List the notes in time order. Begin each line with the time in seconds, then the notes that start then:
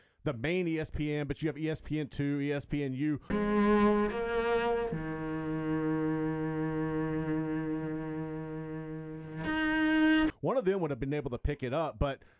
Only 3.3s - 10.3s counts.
3.30 G#3
4.10 A#3
4.92 D#3
9.44 D#4